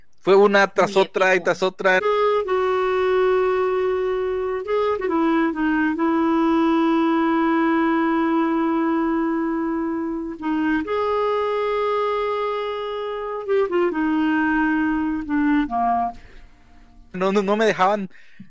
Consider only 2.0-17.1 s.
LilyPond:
\new Staff \with { instrumentName = "clarinet" } { \time 4/4 \tempo 4 = 136 gis'4 fis'2.~ | fis'2 gis'8. fis'16 e'4 | dis'4 e'2.~ | e'1~ |
e'2. dis'4 | gis'1~ | gis'2 g'8 f'8 dis'4~ | dis'2 d'4 ais4 | }